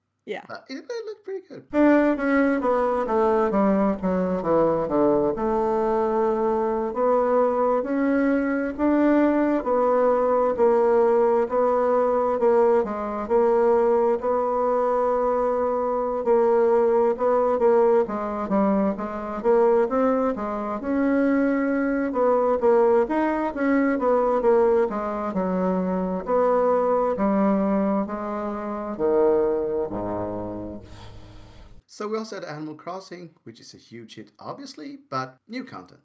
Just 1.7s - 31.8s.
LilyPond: \new Staff \with { instrumentName = "bassoon" } { \time 4/4 \tempo 4 = 66 d'8 cis'8 b8 a8 g8 fis8 e8 d8 | a4.~ a16 b4 cis'4 d'16~ | d'8. b4 ais4 b4 ais16~ | ais16 gis8 ais4 b2~ b16 |
ais4 b8 ais8 gis8 g8 gis8 ais8 | c'8 gis8 cis'4. b8 ais8 dis'8 | cis'8 b8 ais8 gis8 fis4 b4 | g4 gis4 dis4 gis,4 | }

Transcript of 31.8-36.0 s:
So we also had Animal Crossing, which is a huge hit, obviously, but new content.